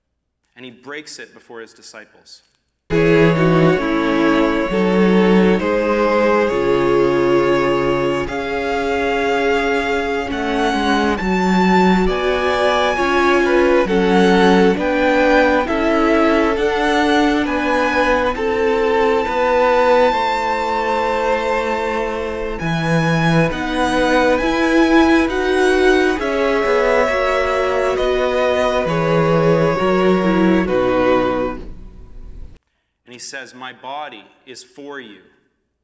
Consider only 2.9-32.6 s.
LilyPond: <<
  \new Staff \with { instrumentName = "violin" } { \time 4/4 \tempo 4 = 67 cis''2. c''4 | cis''2 f''2~ | f''16 fis''4 a''4 gis''4.~ gis''16~ | gis''16 fis''4 g''4 e''4 fis''8.~ |
fis''16 gis''4 a''2~ a''8.~ | a''2 gis''4 fis''4 | gis''4 fis''4 e''2 | dis''4 cis''2 b'4 | }
  \new Staff \with { instrumentName = "violin" } { \time 4/4 gis'8 fis'8 e'4 a'4 gis'4~ | gis'2 cis''2~ | cis''2~ cis''16 d''4 cis''8 b'16~ | b'16 a'4 b'4 a'4.~ a'16~ |
a'16 b'4 a'4 b'4 c''8.~ | c''2 b'2~ | b'2 cis''2 | b'2 ais'4 fis'4 | }
  \new Staff \with { instrumentName = "viola" } { \time 4/4 e'8 dis'8 cis'4 dis'2 | f'2 gis'2~ | gis'16 cis'4 fis'2 f'8.~ | f'16 cis'4 d'4 e'4 d'8.~ |
d'4~ d'16 e'2~ e'8.~ | e'2. dis'4 | e'4 fis'4 gis'4 fis'4~ | fis'4 gis'4 fis'8 e'8 dis'4 | }
  \new Staff \with { instrumentName = "cello" } { \time 4/4 e4 a4 fis4 gis4 | cis2 cis'2~ | cis'16 a8 gis8 fis4 b4 cis'8.~ | cis'16 fis4 b4 cis'4 d'8.~ |
d'16 b4 c'4 b4 a8.~ | a2 e4 b4 | e'4 dis'4 cis'8 b8 ais4 | b4 e4 fis4 b,4 | }
>>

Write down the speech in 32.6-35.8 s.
And he says, My body is for you.